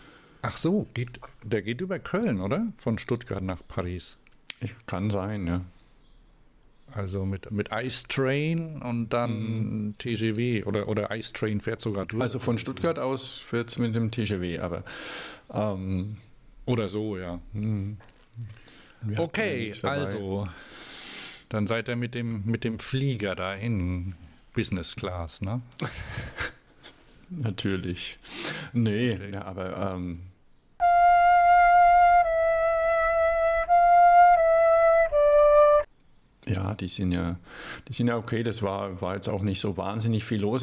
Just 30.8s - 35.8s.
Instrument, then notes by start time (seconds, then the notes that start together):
flute
30.80 F5
32.23 E5
33.67 F5
34.36 E5
35.11 D5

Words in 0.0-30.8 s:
Ach so, geht, der geht über Köln, oder? Von Stuttgart nach Paris. Ich, kann sein, ja. Also mit, mit Ice Train und dann TGW oder, oder Ice Train fährt sogar durch. Also von Stuttgart aus fährt es mit dem TGW, aber ähm, oder so, ja. hatten Okay, also dann seid ihr mit dem, mit dem Flieger dahin, Business Class, ne? Natürlich. Nee, ja, aber ähm,